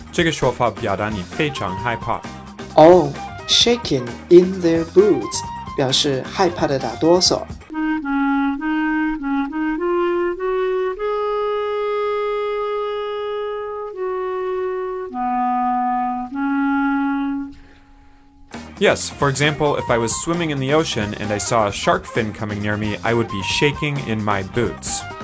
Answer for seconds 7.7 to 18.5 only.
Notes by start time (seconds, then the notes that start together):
7.70 D#4
8.01 C#4
8.57 D#4
9.18 C#4
9.48 D#4
9.77 F4
10.35 F#4
10.96 G#4
13.92 F#4
15.10 B3
16.30 C#4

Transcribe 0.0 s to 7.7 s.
这个说法表达你非常害怕。哦，shaking in their boots 表示害怕的打哆嗦。